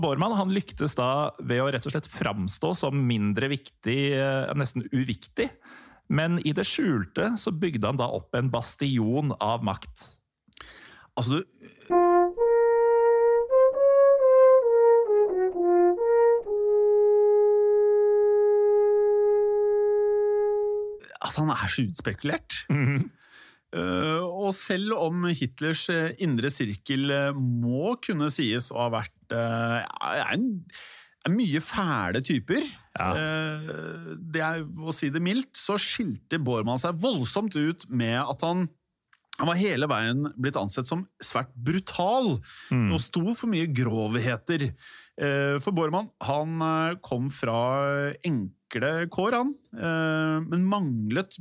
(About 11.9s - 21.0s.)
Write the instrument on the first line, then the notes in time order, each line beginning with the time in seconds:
horn
11.90 F4
12.37 A#4
13.49 C5
13.73 C#5
14.18 C5
14.61 A#4
15.05 G#4
15.29 F#4
15.54 F4
15.97 A#4
16.46 G#4